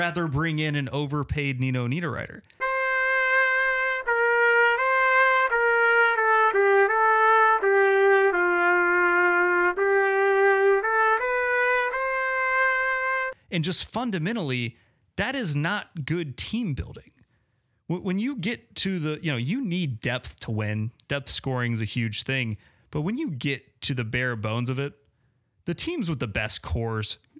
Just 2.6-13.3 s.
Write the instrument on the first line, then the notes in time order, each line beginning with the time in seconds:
trumpet
2.60 C5
4.06 A#4
4.77 C5
5.50 A#4
6.16 A4
6.54 G4
6.88 A4
7.62 G4
8.32 F4
9.77 G4
10.82 A4
11.19 B4
11.91 C5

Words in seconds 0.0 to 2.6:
rather bring in an overpaid Nino Niederreiter.